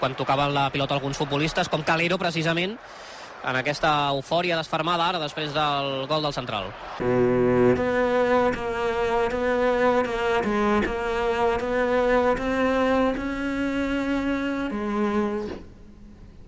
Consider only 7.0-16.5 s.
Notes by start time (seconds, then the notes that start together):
7.00 B2
7.76 B3
8.54 A#3
9.31 B3
10.05 A#3
10.43 G#3
10.85 A#3
11.60 B3
12.37 C4
13.17 C#4
14.70 G#3